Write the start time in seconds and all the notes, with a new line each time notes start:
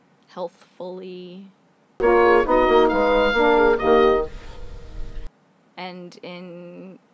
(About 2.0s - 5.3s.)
2.00 A#3 F4 A#4 C#5
2.23 G#4
2.43 B3 D#4 F#4
2.50 D#5
2.68 A#3
2.88 G#3 B4 F5
3.33 A#3 D4 A#4
3.56 G#4
3.77 D#3 A#3 G4 D#5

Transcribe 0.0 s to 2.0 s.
healthfully,